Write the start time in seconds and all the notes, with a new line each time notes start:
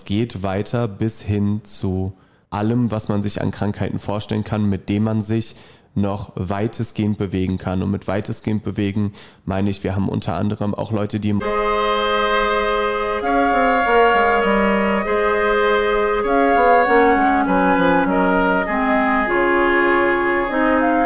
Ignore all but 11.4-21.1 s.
11.40 G#3 G#4 C5 D#5
13.21 C#4 C#5 F5
13.52 C4
13.85 A#3 A#4
14.14 G#3
14.41 G3 D#5
15.04 G#3 G#4 C5
16.22 C#4 C#5 F5
16.55 B3
16.83 A#3 C#4 F#5
17.16 G#3
17.45 F#3 B4 G#5
17.77 F3
18.05 F#3 A#4 D#5
18.66 G#3 C4 G#4
19.26 C#3 F4 C#5
20.48 C4 D#4 D#5
20.80 F5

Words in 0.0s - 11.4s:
geht weiter bis hin zu allem, was man sich an Krankheiten vorstellen kann, mit dem man sich noch weitestgehend bewegen kann. Und mit weitestgehend bewegen meine ich, wir haben unter anderem auch Leute, die im